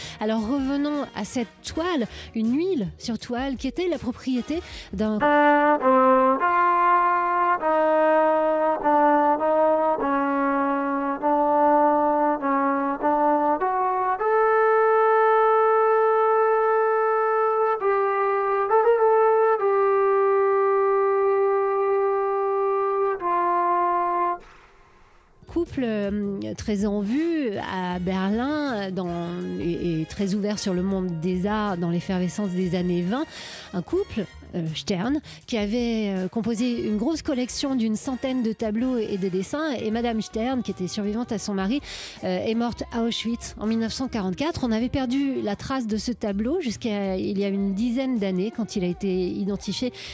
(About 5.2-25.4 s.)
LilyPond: \new Staff \with { instrumentName = "trombone" } { \time 4/4 \tempo 4 = 100 d'4 c'4 f'2 | dis'2 d'4 dis'4 | cis'2 d'2 | cis'4 d'4 fis'4 a'4~ |
a'1~ | a'4 g'4. a'16 ais'16 a'4 | g'1~ | g'2 f'2 | }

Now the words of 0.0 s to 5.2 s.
Alors revenons à cette toile, une huile sur toile qui était la propriété d'un un